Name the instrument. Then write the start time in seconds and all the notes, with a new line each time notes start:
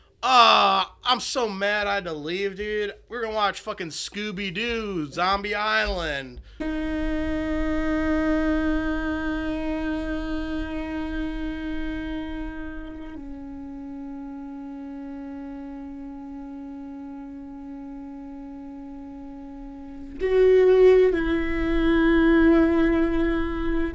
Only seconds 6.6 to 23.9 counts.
viola
6.60 D#4
13.15 C#4
20.20 F#4
21.13 E4